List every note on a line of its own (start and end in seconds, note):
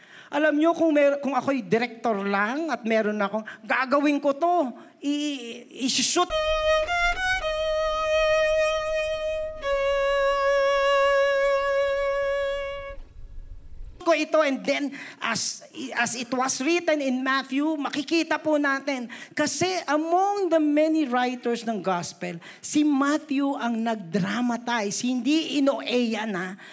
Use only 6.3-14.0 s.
6.30 6.86 D#5
6.87 7.14 F5
7.15 7.41 F#5
7.41 9.61 D#5
9.61 12.95 C#5